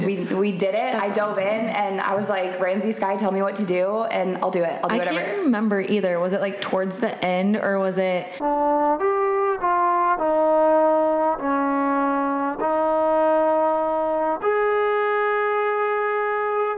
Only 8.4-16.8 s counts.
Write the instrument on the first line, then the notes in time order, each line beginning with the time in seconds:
trombone
8.40 D4
8.99 G4
9.60 F4
10.18 D#4
11.38 C#4
12.60 D#4
14.42 G#4